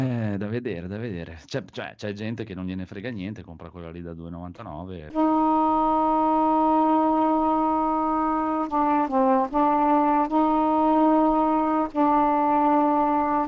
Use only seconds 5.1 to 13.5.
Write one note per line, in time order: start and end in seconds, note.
5.10 8.68 D#4
8.68 9.07 D4
9.07 9.47 C4
9.49 10.27 D4
10.27 11.87 D#4
11.91 13.47 D4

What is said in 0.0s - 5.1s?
Eh, da vedere, da vedere. C'è, cioè, c'è gente che non gliene frega niente, compra quella lì da 2,99 e